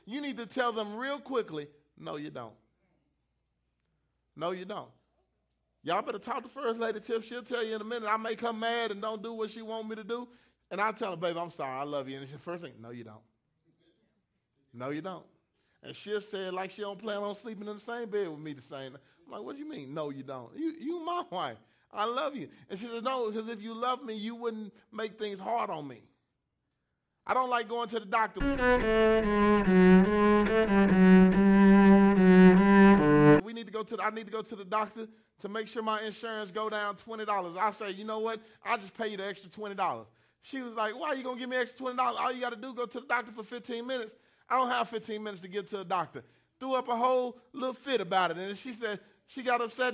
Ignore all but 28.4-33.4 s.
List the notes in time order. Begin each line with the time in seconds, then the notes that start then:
28.40 C#4
28.59 B3
28.81 A3
29.23 G#3
29.65 F#3
30.05 G#3
30.48 A3
30.67 G3
30.90 F#3
31.34 G3
32.16 F#3
32.57 G3
32.98 D3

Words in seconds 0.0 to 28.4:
you need to tell them real quickly, no, you don't. No, you don't. Y'all better talk to First Lady Tiff. She'll tell you in a minute. I may come mad and don't do what she want me to do. And I'll tell her, baby, I'm sorry. I love you. And she first thing, no, you don't. No, you don't. And she'll say like she don't plan on sleeping in the same bed with me the same. I'm like, what do you mean? No, you don't. You, you my wife. I love you. And she said, no, because if you love me, you wouldn't make things hard on me. I don't like going to the doctor.